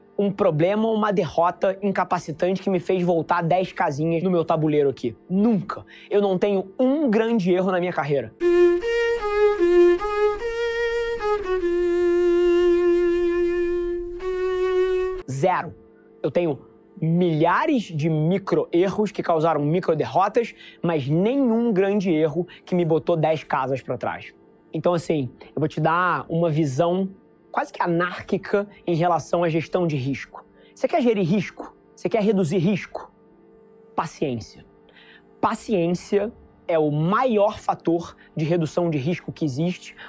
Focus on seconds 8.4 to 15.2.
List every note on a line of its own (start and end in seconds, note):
8.41 8.81 F4
8.82 9.19 A#4
9.19 9.58 G#4
9.58 9.98 F4
9.99 10.39 G#4
10.40 11.20 A#4
11.20 11.40 G#4
11.44 11.60 F#4
11.60 14.19 F4
14.19 15.19 F#4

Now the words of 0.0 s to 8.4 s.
um problema ou uma derrota incapacitante que me fez voltar 10 casinhas no meu tabuleiro aqui. Nunca. Eu não tenho um grande erro na minha carreira.